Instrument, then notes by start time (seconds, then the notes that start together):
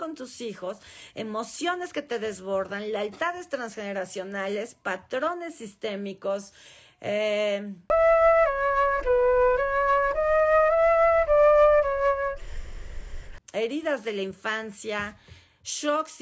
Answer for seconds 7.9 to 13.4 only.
flute
7.90 E5
8.45 C#5
9.04 B4
9.57 C#5
10.14 D#5
10.69 E5
11.26 D5
11.82 C#5